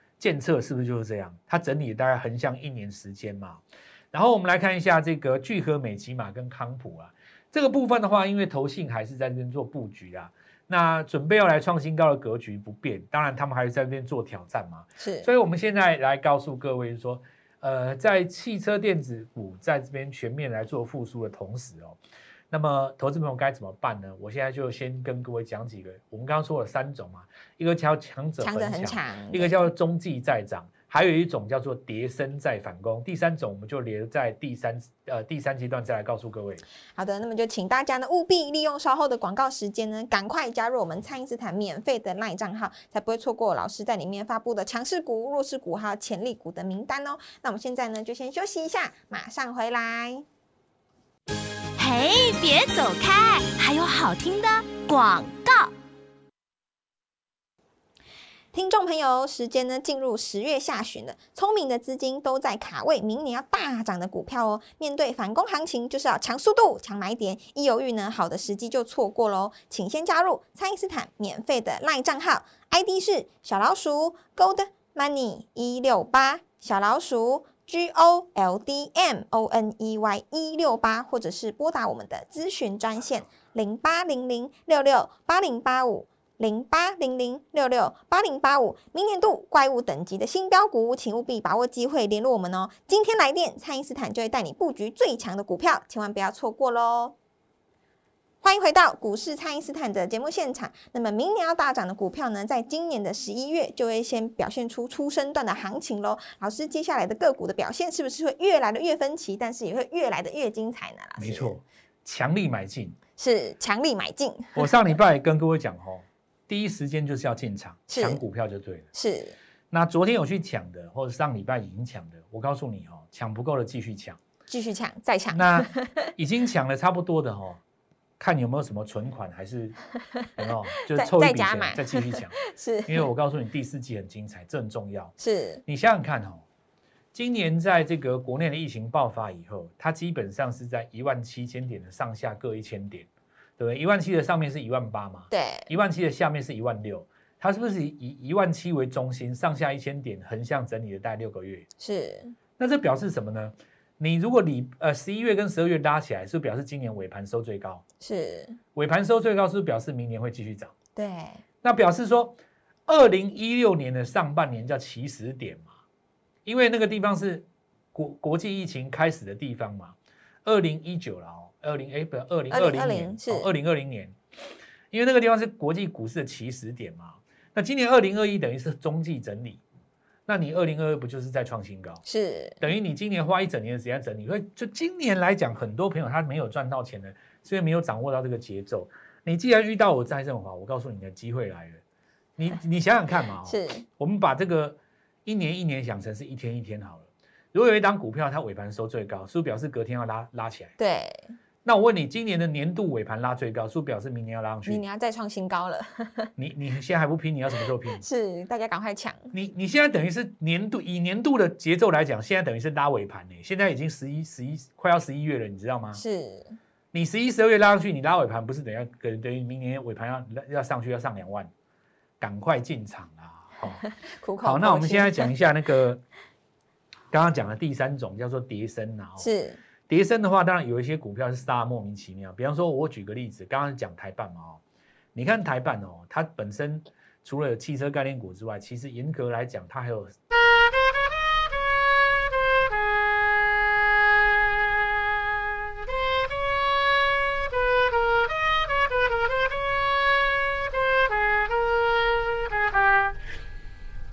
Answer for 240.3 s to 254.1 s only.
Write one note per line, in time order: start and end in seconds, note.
240.31 240.71 A#4
240.72 240.92 C5
240.93 241.09 C#5
241.09 241.49 D#5
241.51 242.31 C#5
242.31 242.70 C5
242.70 245.87 G#4
245.87 246.27 C5
246.29 247.49 C#5
247.52 247.91 B4
247.91 248.28 A#4
248.28 248.67 D#5
248.67 248.87 C#5
248.90 249.09 B4
249.09 249.28 A#4
249.28 249.48 C5
249.50 250.70 C#5
250.73 251.09 C5
251.09 251.49 G#4
251.49 252.49 A#4
252.51 252.71 G#4
252.72 253.12 G4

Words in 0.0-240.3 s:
建测是不是就是这样？它整理大概横向一年时间嘛。然后我们来看一下这个聚合美骑马跟康普啊，这个部分的话，因为投信还是在这边做布局啊，那准备要来创新高的格局不变，当然他们还是在这边做挑战嘛。是，所以我们现在来告诉各位就是说，呃，在汽车电子股在这边全面来做复苏的同时哦，那么投资朋友该怎么办呢？我现在就先跟各位讲几个，我们刚刚说了三种嘛，一个叫强者强者很强，一个叫中继再涨，还有一种叫做跌升再反攻，第三种我们就留在第三呃第三阶段再来告诉各位。好的，那么就请大家呢务必利用稍后的广告时间呢，赶快加入我们蔡因斯坦免费的 LINE 账号，才不会错过老师在里面发布的强势股、弱势股还有潜力股的名单哦。那我们现在呢就先休息一下，马上回来。嘿，别走开，还有好听的广听众朋友，时间呢进入十月下旬了，聪明的资金都在卡位明年要大涨的股票哦。面对反攻行情，就是要抢速度、抢买点，一犹豫呢，好的时机就错过喽。请先加入蔡因斯坦免费的 LINE 账号，ID 是小老鼠 Gold Money 一六八，小老鼠 G O L D M O N E Y 一六八，或者是拨打我们的咨询专线零八零零六六八零八五。零八零零六六八零八五，明年度怪物等级的新标股，请务必把握机会联络我们哦。今天来电，蔡因斯坦就会带你布局最强的股票，千万不要错过喽。欢迎回到股市，蔡因斯坦的节目现场。那么明年要大涨的股票呢，在今年的十一月就会先表现出初升段的行情喽。老师，接下来的个股的表现是不是会越来的越分歧，但是也会越来的越精彩呢？老师没，错，强力买进。是强力买进，我上礼拜跟各位讲哦，第一时间就是要进场是抢股票就对了。是那昨天有去抢的，或者上礼拜已经抢的，我告诉你哦，抢不够的继续抢。继续抢，再抢，那已经抢了差不多的哦，看有没有什么存款，还是有没有 就凑一笔钱再继续抢。是因为我告诉你，第四季很精彩，这很重要。是你想想看哦，今年在这个国内的疫情爆发以后，它基本上是在一万七千点的上下各一千点，对？一万七的上面是一万八嘛，对，一万七的下面是一万六，它是不是以一万七为中心，上下一千点横向整理了大概六个月？是那这表示什么呢？你如果你呃十一月跟十二月拉起来，是不是表示今年尾盘收最高？是，尾盘收最高是不是表示明年会继续涨？对，那表示说，二零一六年的上半年叫起始点嘛，因为那个地方是国国际疫情开始的地方嘛。二零一九了哦，二零哎不，二零二零年是二零二零年，因为那个地方是国际股市的起始点嘛。那今年二零二一等于是中继整理，那你二零二二不就是在创新高？是等于你今年花一整年的时间整理，所以就今年来讲，很多朋友他没有赚到钱的，是因为没有掌握到这个节奏。你既然遇到我蔡振华，我告诉你的机会来了，你你想想看嘛、 哦，是我们把这个一年一年想成是一天一天好了。如果有一档股票它尾盘收最高，是不是表示隔天要拉拉起来？对，那我问你，今年的年度尾盘拉最高，是不是表示明年要拉上去明去？年要再创新高了，你你现在还不拼，你要什么时候拼？是大家赶快抢，你你现在等于是年度以年度的节奏来讲，现在等于是拉尾盘呢。现在已经十一十一快要十一月了，你知道吗？是你十一十二月拉上去，你拉尾盘不是等下等等于明年尾盘要要上去要上两万，赶快进场啊！好、苦口好，那我们现在讲一下那个刚刚讲的第三种叫做叠升啊。哦是跌升的话，当然有一些股票是杀得莫名其妙。比方说，我举个例子，刚刚讲台办嘛哦，你看台办哦，它本身除了有汽车概念股之外，其实严格来讲，它还有